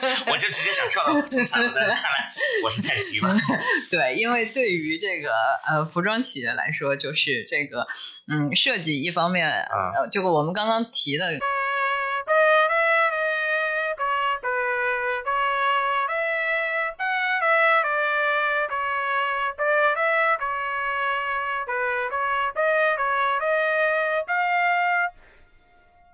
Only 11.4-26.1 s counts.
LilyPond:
\new Staff \with { instrumentName = "trumpet" } { \time 4/4 \tempo 4 = 140 cis''2 dis''4 e''4 | dis''2 cis''4 b'4~ | b'4 cis''2 e''4~ | e''4 fis''4 e''4 d''4~ |
d''4 cis''2 d''4 | e''4 cis''2. | b'4 cis''4 dis''4 cis''4 | dis''2 f''2 | }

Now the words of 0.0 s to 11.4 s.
我就直接想跳到生产了，看来我是太急了。对，因为对于这个呃服装企业来说，就是这个嗯设计一方面，呃，就我们刚刚提的，